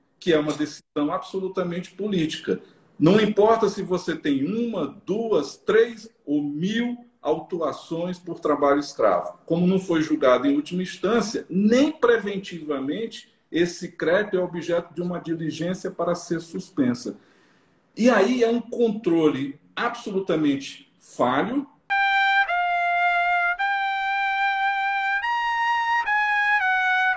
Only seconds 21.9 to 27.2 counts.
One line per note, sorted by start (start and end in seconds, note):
21.90 22.45 G5
22.47 23.57 F5
23.58 25.22 G5
25.22 26.04 A#5
26.05 26.60 G#5
26.60 27.15 F#5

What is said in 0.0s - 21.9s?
que é uma decisão absolutamente política. Não importa se você tem uma, duas, três ou mil autuações por trabalho escravo. Como não foi julgado em última instância, nem preventivamente esse crédito é objeto de uma diligência para ser suspensa. E aí é um controle absolutamente falho,